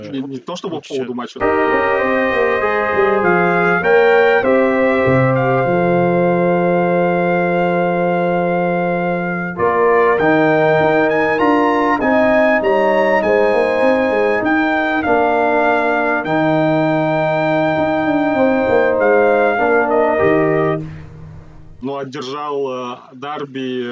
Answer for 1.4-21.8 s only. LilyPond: <<
  \new Staff \with { instrumentName = "trumpet" } { \time 4/4 \tempo 4 = 99 dis''2. f''4 | g''4 e''4. f''4.~ | f''1~ | f''4. d''4 g''4. |
gis''8 ais''4 gis''4 ais''4 gis''8~ | gis''4. g''4 f''4.~ | f''8 g''2.~ g''8~ | g''4 f''4. dis''4. | }
  \new Staff \with { instrumentName = "horn" } { \time 4/4 ais'4 c''2. | cis''4 c''2.~ | c''1~ | c''4. ais'2~ ais'8~ |
ais'4. dis''4 cis''4 c''8~ | c''4. ais'2~ ais'8~ | ais'1 | c''2 ais'2 | }
  \new Staff \with { instrumentName = "trombone" } { \time 4/4 g'2 gis'2 | ais'4 g'2 a'4~ | a'1~ | a'4. f'4 dis'4.~ |
dis'8 f'4 dis'2~ dis'8~ | dis'2~ dis'8 d'4.~ | d'8 dis'2.~ dis'8~ | dis'2 d'4 g'4 | }
  \new Staff \with { instrumentName = "tuba" } { \time 4/4 dis'8 cis'8 c'8 ais8 gis8 g8 f4 | ais4 c'4 c4 f4~ | f1~ | f4. ais4 dis4 dis'8~ |
dis'8 d'4 c'4 g4 gis8 | ais8 c'8 gis8 dis'4 ais4.~ | ais8 dis2~ dis8 dis'8 d'8 | c'8 ais8 gis4 ais4 dis4 | }
>>